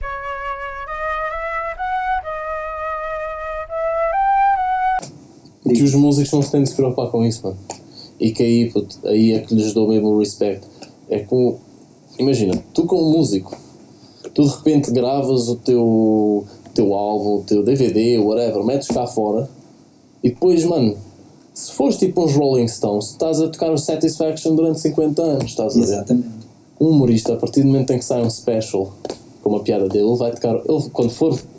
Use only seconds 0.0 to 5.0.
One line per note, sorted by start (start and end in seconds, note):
0.01 0.87 C#5
0.87 1.30 D#5
1.30 1.75 E5
1.77 2.21 F#5
2.22 3.67 D#5
3.68 4.12 E5
4.12 4.56 G5
4.56 4.99 F#5